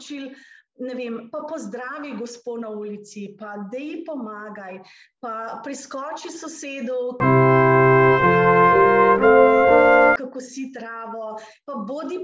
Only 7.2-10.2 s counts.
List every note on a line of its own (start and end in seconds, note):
7.20 8.18 C3
7.20 8.20 E4
7.20 8.20 G4
7.20 9.17 C5
8.21 8.71 F3
8.21 9.17 F4
8.21 8.70 A4
8.70 9.20 G3
8.70 9.19 A#4
9.17 9.66 A3
9.17 9.67 C4
9.17 10.16 C5
9.17 10.16 F5
9.66 10.15 A#3
9.66 10.16 D4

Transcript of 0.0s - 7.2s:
učili. Vem, pa pozdravi gospod na ulici, pa da ji pomagaj, pa priskoči sosedu,